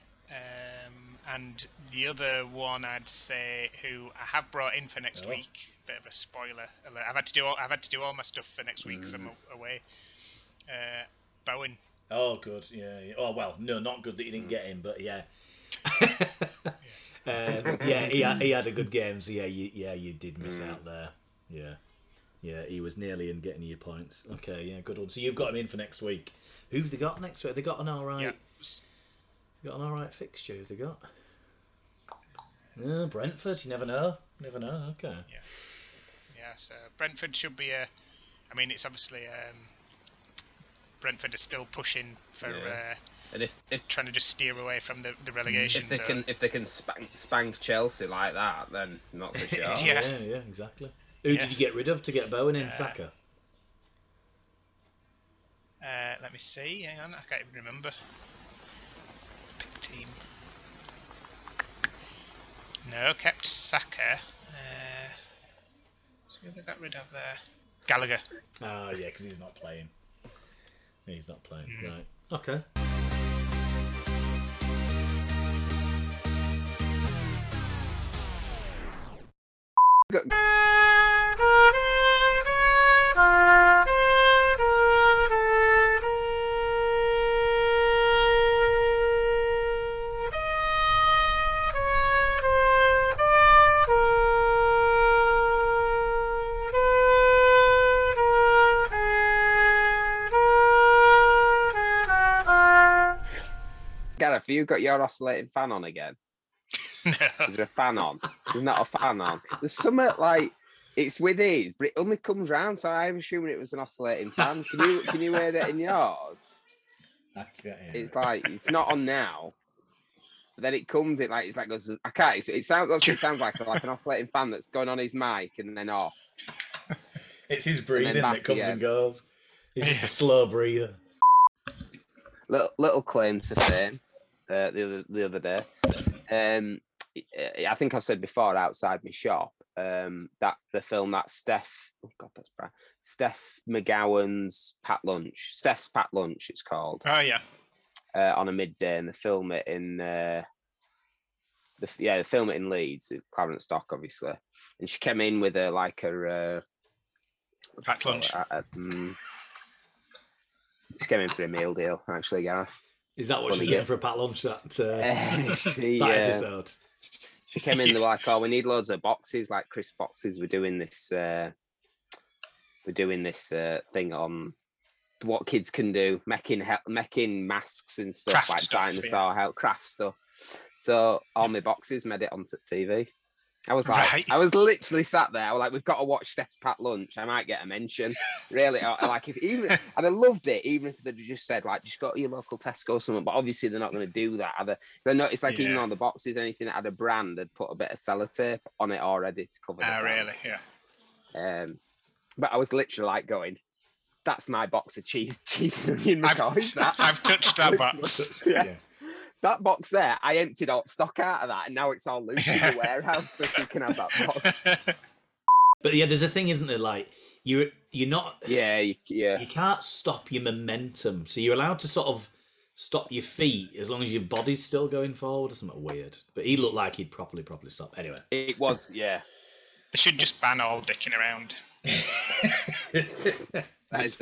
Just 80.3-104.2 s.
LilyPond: \new Staff \with { instrumentName = "oboe" } { \time 4/4 \tempo 4 = 84 gis'4. ais'8 c''4 cis''4 | f'4 c''4 ais'4 a'4 | ais'1~ | ais'2 dis''2 |
cis''4 c''4 d''4 ais'4~ | ais'2. b'4~ | b'4 ais'4 gis'2 | ais'2 gis'8 fis'8 f'4 | }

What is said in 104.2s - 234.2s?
Gareth, you got your oscillating fan on again? no. Is there a fan on? There's not a fan on. There's something like It's with his, but it only comes round. So I'm assuming it was an oscillating fan. Can you can you hear that in yours? It's like it's not on now. But then it comes, it like it's like goes. I can't. It's, it sounds. It sounds like like an oscillating fan that's going on his mic and then off. It's his breathing that comes again. and goes. He's just a slow breather. Little little claim to fame. Uh, the other the other day, um, I think I've said before outside my shop. Um, that the film that Steph. Oh God, that's bad. Steph McGovern's Packed Lunch. Steph's Packed Lunch. It's called. Oh yeah. uh, on a midday and they film it in uh, the yeah they film it in Leeds, Clarence Dock, obviously. And she came in with a like a uh, what do you Packed call lunch. it? A- a- mm, she came in for a meal deal, actually, Gareth. Is that what Funny she's guy. getting for a pat lunch that, uh, Uh, she, that episode? she came in, they're like, "Oh, we need loads of boxes, like crisp boxes. We're doing this. Uh, we're doing this uh, thing on what kids can do, making he- making masks and stuff Craft like stuff, dinosaur help craft stuff. So all my boxes made it onto TV. I was like, Right. I was literally sat there. I was like, we've got to watch Steph's Packed Lunch. I might get a mention. Really, like if even and I loved it, even if they'd just said like, just go to your local Tesco or something. But obviously, they're not going to do that. Either. They noticed like even Yeah. on the boxes, anything that had a brand, they'd put a bit of sellotape on it already to cover. the Ah, really? Yeah. Um, but I was literally like going, "That's my box of cheese, cheese and onion I've, McCoys." That I've touched that box. yeah. That box there, I emptied all stock out of that, and now it's all loose in the warehouse, so you can have that box. But yeah, there's a thing, isn't there? Like you're you're not Yeah, you, yeah, you can't stop your momentum, so you're allowed to sort of stop your feet as long as your body's still going forward. Or something weird. But he looked like he'd properly properly stop. Anyway, it was. Yeah, They should just ban all dicking around. That's